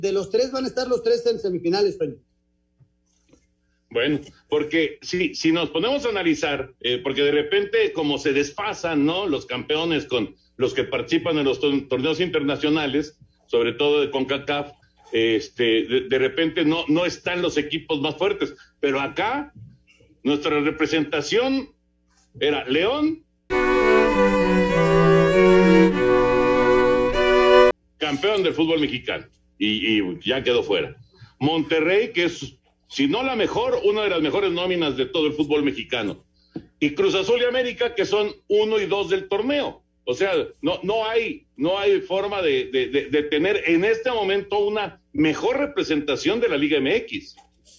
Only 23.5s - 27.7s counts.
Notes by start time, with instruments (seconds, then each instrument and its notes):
23.50 cello B3, viola D4, violin F#4 B4
23.80 cello A3
24.07 violin B4
24.14 cello G3
24.39 cello F#3
24.68 cello E3, viola G4, violin C#5
25.31 cello F#3, viola F#4, violin A#4
25.64 viola E4
25.91 cello B2, viola D4, violin F#4 B4
27.12 cello B3, viola F#4, violin B4 D5